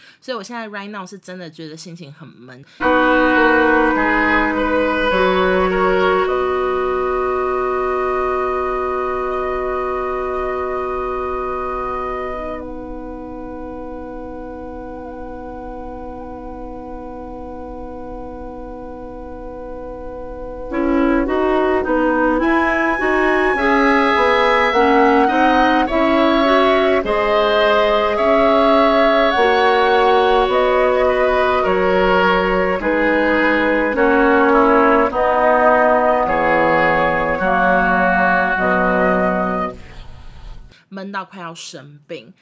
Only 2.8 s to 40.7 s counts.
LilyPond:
<<
  \new Staff \with { instrumentName = "flute" } { \time 4/4 \tempo 4 = 52 b'2 cis''4 dis''4~ | dis''1~ | dis''8 fis''2.~ fis''8~ | fis''1~ |
fis''4 gis''2 fis''4 | e''4 dis''4 e''4 fis''4 | dis''4 cis''4 b'4 cis''4 | dis''4 cis''2 dis''4 | }
  \new Staff \with { instrumentName = "oboe" } { \time 4/4 fis'4 gis'8 b'4 ais'8 b'4~ | b'1~ | b'1~ | b'1~ |
b'2 e''4. dis''8 | cis''4 c''4 cis''2~ | cis''8 b'8 ais'4 gis'4 fis'8 e'8 | dis'4 gis'4 fis'2 | }
  \new Staff \with { instrumentName = "clarinet" } { \time 4/4 dis'2 fis'2~ | fis'1~ | fis'16 dis'2.~ dis'8.~ | dis'2.~ dis'8 e'8 |
fis'8 dis'8 e'8 fis'8 gis'4 cis'8 dis'8 | e'8 fis'8 gis'2 fis'4~ | fis'2 dis'4 cis'4 | b2 ais4 fis4 | }
  \new Staff \with { instrumentName = "bassoon" } { \time 4/4 b8 ais8 gis4 fis4 b4~ | b1~ | b1~ | b2.~ b8 cis'8 |
dis'8 b8 e'8 dis'8 cis'8 b8 ais8 c'8 | cis'4 gis4 cis'4 ais4 | b4 fis4 gis4 ais4 | b4 e4 fis4 b,4 | }
>>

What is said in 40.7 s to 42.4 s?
闷到快要生病。